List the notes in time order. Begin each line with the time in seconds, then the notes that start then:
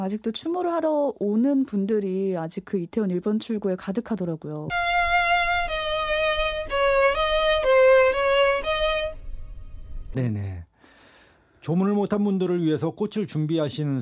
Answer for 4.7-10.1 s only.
4.70 F5
5.68 D#5
6.70 C#5
7.14 D#5
7.63 C5
8.12 C#5
8.63 D#5